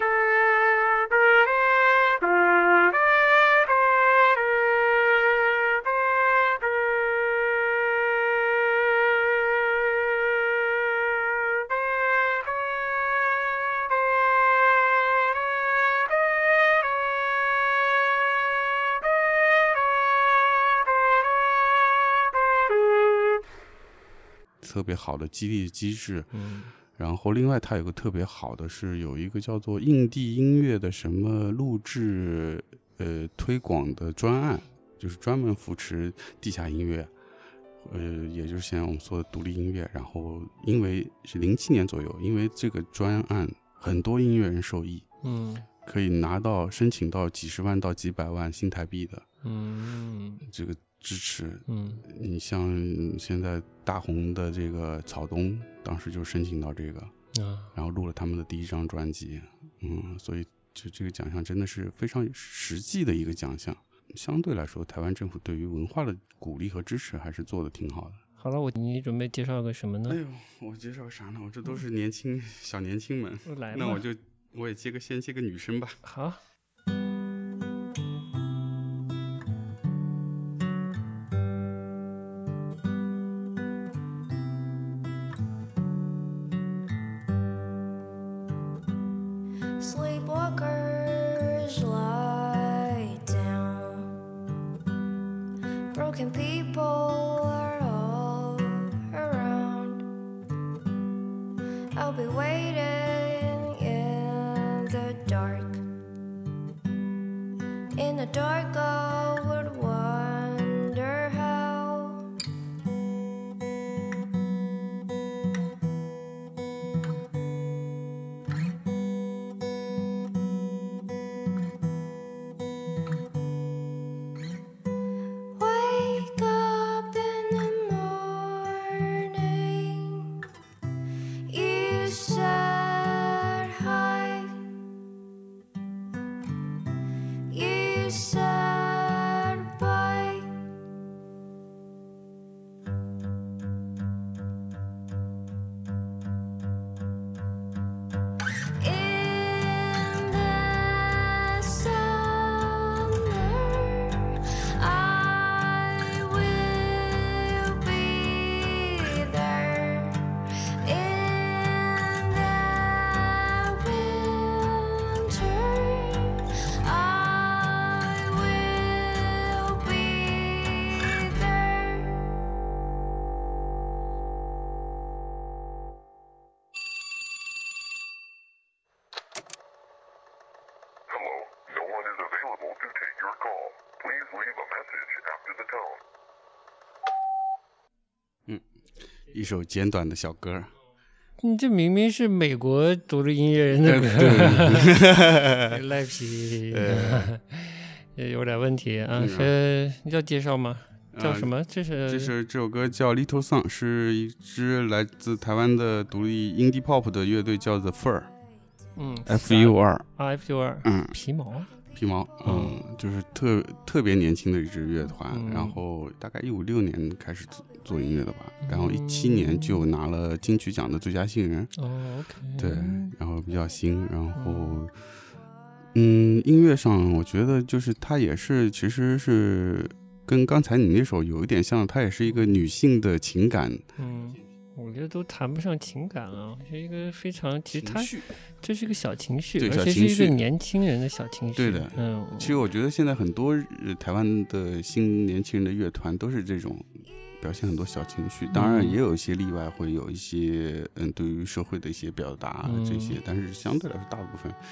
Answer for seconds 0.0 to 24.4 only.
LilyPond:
\new Staff \with { instrumentName = "trumpet" } { \time 4/4 \tempo 4 = 82 a'4. ais'8 c''4 f'4 | d''4 c''4 ais'2 | c''4 ais'2.~ | ais'1 |
c''4 cis''2 c''4~ | c''4 cis''4 dis''4 cis''4~ | cis''2 dis''4 cis''4~ | cis''8 c''8 cis''4. c''8 gis'4 | }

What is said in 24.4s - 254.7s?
特别好的激励机制。然后另外它有个特别好的是有一个叫做印地音乐的什么录制呃推广的专案，就是专门扶持地下音乐。呃，也就是现在我们说的独立音乐，然后因为是零七年左右，因为这个专案，很多音乐人受益，嗯，可以拿到申请到几十万到几百万新台币的，嗯，这个支持，嗯，你像现在大红的这个草东，当时就申请到这个，啊，然后录了他们的第一张专辑，嗯，所以就这个奖项真的是非常实际的一个奖项。相对来说，台湾政府对于文化的鼓励和支持还是做的挺好的。好了，我你准备介绍个什么呢？哎呦，我介绍啥呢？我这都是年轻小年轻们，那我就我也接个先接个女生吧。好。一首简短的小歌，你这明明是美国独立音乐人的歌， 赖皮，有点问题啊！是要介绍吗？叫什么？这是这是这首歌叫《Little Song》，是一支来自台湾的独立 indie pop 的乐队，叫 The Fur。嗯，F U R。啊 F U R。嗯，皮毛。皮毛。嗯，就是特特别年轻的一支乐团，然后大概一五六年开始做做音乐的吧，然后一七年就拿了金曲奖的最佳新人。哦，OK。对，然后比较新，然后。嗯，音乐上我觉得就是他也是，其实是跟刚才你那首有一点像，它也是一个女性的情感。嗯，我觉得都谈不上情感啊，是一个非常其实他这是一个小情绪，而且是一个年轻人的小情绪。对的，嗯，其实我觉得现在很多台湾的新年轻人的乐团都是这种。表现很多小情绪，当然也有一些例外，会有一些嗯，对于社会的一些表达这些，但是相对来说，大部分